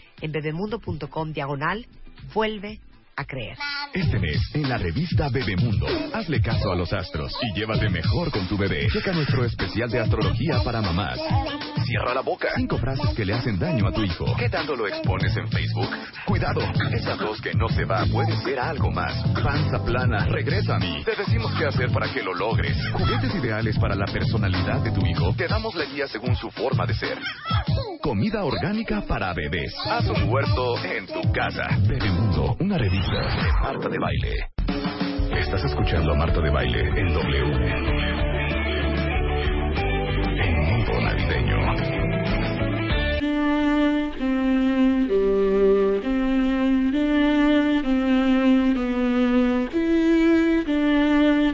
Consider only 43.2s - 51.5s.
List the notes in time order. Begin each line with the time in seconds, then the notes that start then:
43.20 D4
44.19 C4
45.08 G3
46.03 C4
46.92 D4
47.83 C4
48.75 B3
49.73 E4
50.66 D4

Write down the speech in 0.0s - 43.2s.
en bebemundo.com diagonal vuelve a creer. Este mes, en la revista Bebemundo, hazle caso a los astros y llévate mejor con tu bebé. Checa nuestro especial de astrología para mamás. Cierra la boca. Cinco frases que le hacen daño a tu hijo. ¿Qué tanto lo expones en Facebook? Cuidado, esa voz que no se va puede ser algo más. Panza plana, regresa a mí. Te decimos qué hacer para que lo logres. Juguetes ideales para la personalidad de tu hijo. Te damos la guía según su forma de ser. Comida orgánica para bebés. Haz un huerto en tu casa. Bebemundo, una revista Marta de Baile. Estás escuchando a Marta de Baile en W. En modo navideño.